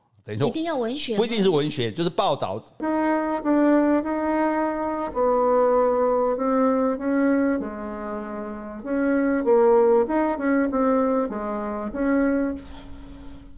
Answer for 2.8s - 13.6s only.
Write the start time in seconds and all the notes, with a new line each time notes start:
2.80 D#4
3.43 D4
4.03 D#4
5.13 B3
6.37 C4
6.98 C#4
7.59 G#3
8.83 C#4
9.44 A#3
10.07 D#4
10.37 C#4
10.71 C4
11.29 G#3
11.92 C#4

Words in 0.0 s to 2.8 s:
等于说，一定要文学，不一定是文学，就是报道，